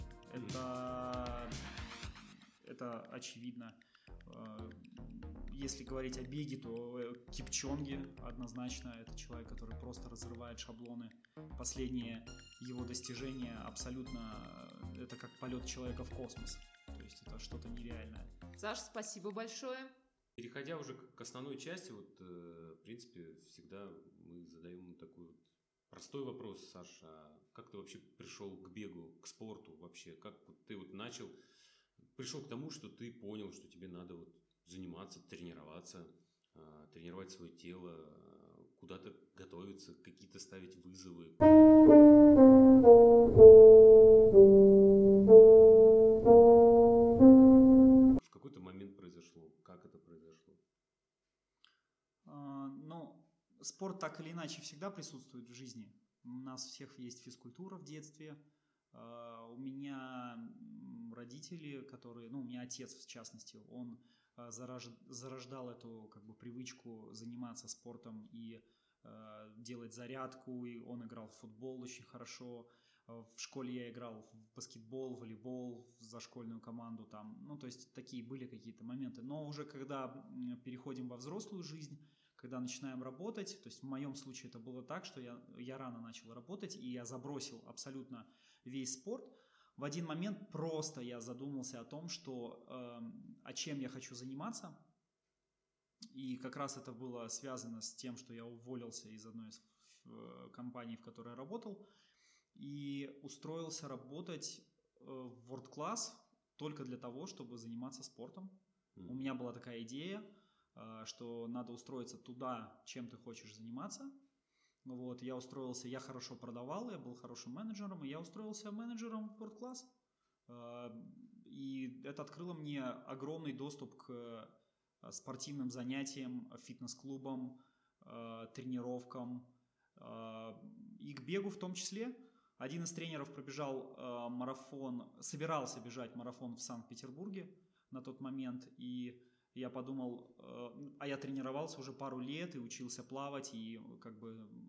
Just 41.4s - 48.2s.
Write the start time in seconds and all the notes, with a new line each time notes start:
41.40 D#4
41.88 D4
42.36 C4
42.83 A#3
43.37 A3
44.32 G3
45.27 A3
46.25 A#3
47.19 C4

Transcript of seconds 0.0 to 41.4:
Это, это очевидно. Э, Если говорить о беге, то э, Кипчонги однозначно это человек, который просто разрывает шаблоны. Последние его достижения абсолютно э, это как полет человека в космос. То есть это что-то нереальное. Саш, спасибо большое. Переходя уже к основной части, вот, в принципе, всегда мы задаем такой вот простой вопрос, Саша, как ты вообще пришел к бегу, к спорту вообще? Как ты вот начал, пришел к тому, что ты понял, что тебе надо вот заниматься, тренироваться, а, тренировать свое тело, а, куда-то готовиться, какие-то ставить вызовы.